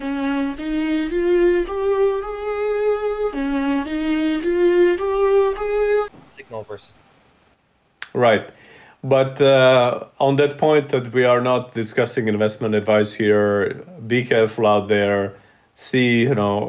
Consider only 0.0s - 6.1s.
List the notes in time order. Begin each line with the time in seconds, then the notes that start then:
0.00 C#4
0.58 D#4
1.10 F4
1.67 G4
2.22 G#4
3.33 C#4
3.85 D#4
4.42 F4
4.97 G4
5.56 G#4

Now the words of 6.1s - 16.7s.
signal versus. Right. But uh, on that point, that we are not discussing investment advice here. Be careful out there. See, you know,